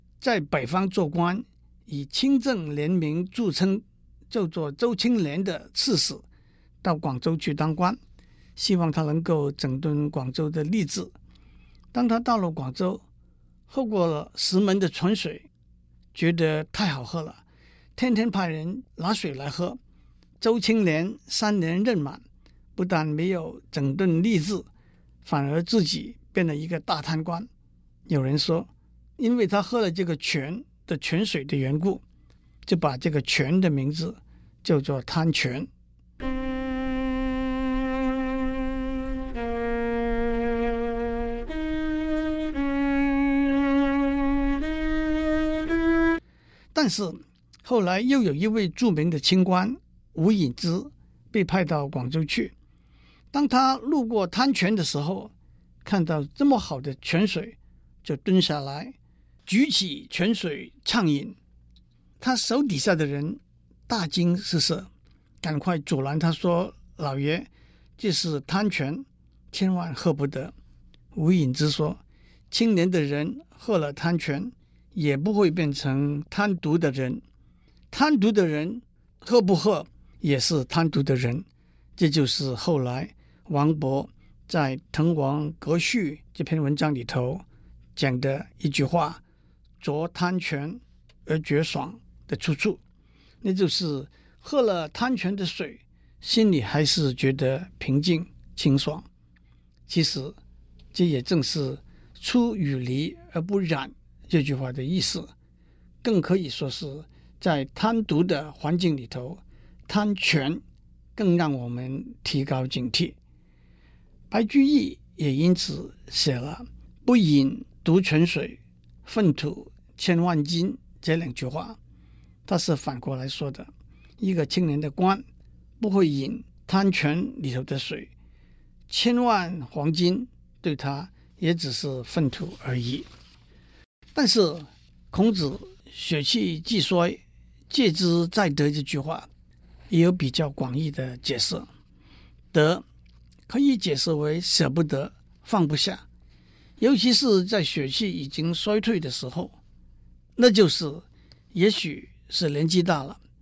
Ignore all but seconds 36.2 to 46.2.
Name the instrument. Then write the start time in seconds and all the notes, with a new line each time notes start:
viola
36.20 C4
39.34 A#3
41.49 D#4
42.53 C#4
44.61 D#4
45.68 E4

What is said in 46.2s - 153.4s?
但是后来又有一位著名的清官吴隐之被派到广州去。当他路过贪泉的时候，看到这么好的泉水，就蹲下来举起泉水畅饮。他手底下的人大惊失色，赶快阻拦他说：“老爷，这是贪泉，千万喝不得。”吴隐之说：“青年的人喝了贪泉，也不会变成贪毒的人；贪毒的人喝不喝，也是贪毒的人。”这就是后来王勃在《滕王阁序》这篇文章里头讲的一句话：“酌贪泉而觉爽”的出处。那就是喝了贪泉的水，心里还是觉得平静清爽。其实。这也正是“出淤泥而不染”这句话的意思，更可以说是在贪渎的环境里头，贪泉更让我们提高警惕。白居易也因此写了“不饮独泉水，粪土千万斤”这两句话。他是反过来说的：一个清廉的官不会饮贪泉里头的水，千万黄金。对他也只是粪土而已。但是孔子“血气既衰，戒之在德”这句话也有比较广义的解释。德可以解释为舍不得、放不下，尤其是在血气已经衰退的时候，那就是也许是年纪大了，